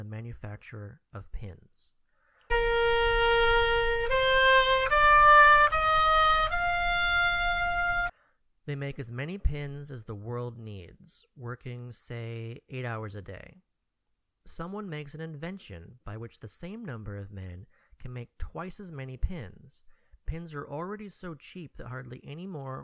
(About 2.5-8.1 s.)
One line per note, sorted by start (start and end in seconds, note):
2.50 4.09 A#4
4.09 4.89 C5
4.90 5.70 D5
5.71 6.50 D#5
6.50 8.10 F5